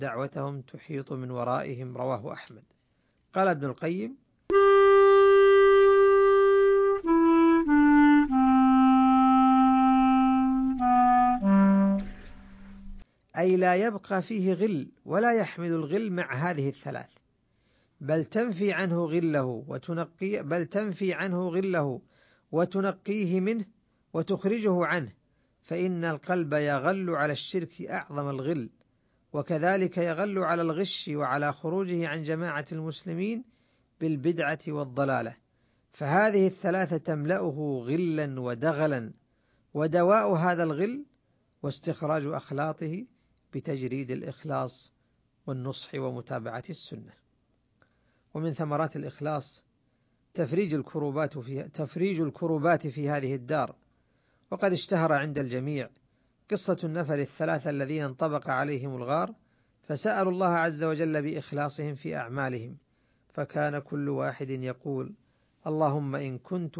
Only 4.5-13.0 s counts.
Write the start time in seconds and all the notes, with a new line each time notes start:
4.50 G4
7.03 E4
7.63 D4
8.27 C4
10.76 B3
11.38 G3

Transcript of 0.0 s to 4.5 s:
دعوتهم تحيط من ورائهم رواه أحمد. قال ابن القيم